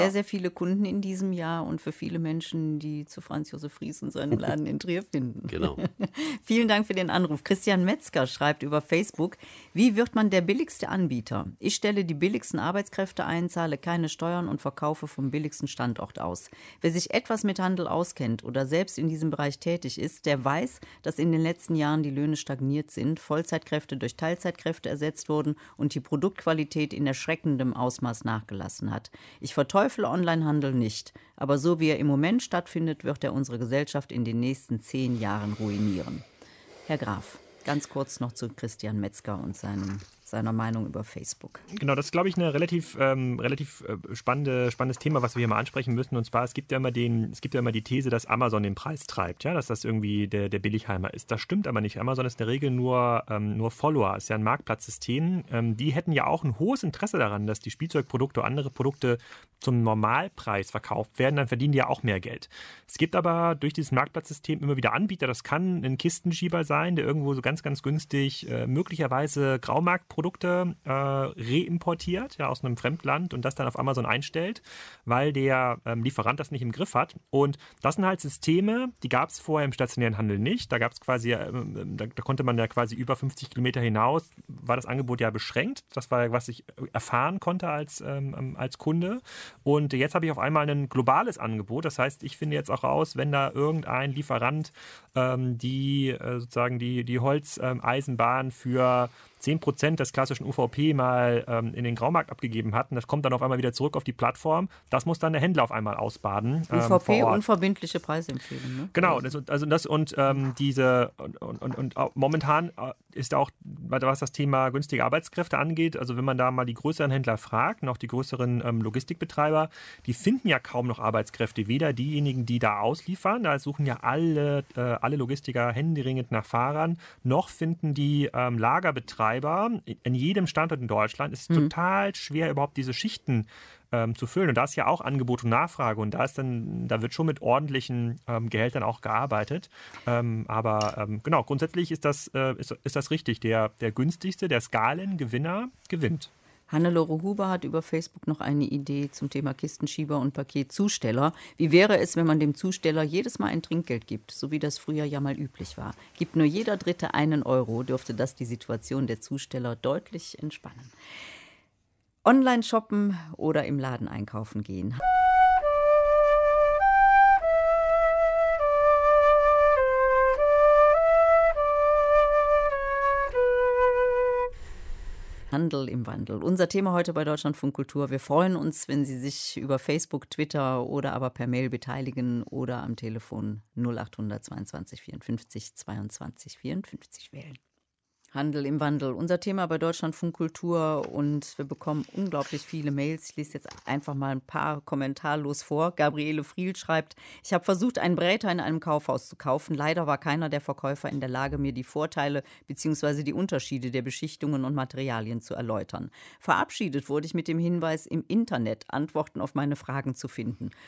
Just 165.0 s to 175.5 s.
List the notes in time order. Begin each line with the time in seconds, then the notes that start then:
165.00 F#5
165.61 D5
166.79 G5
167.40 E5
168.59 D5
169.76 C5
170.37 D5
170.93 E5
171.55 D5
172.69 C#5
173.33 B4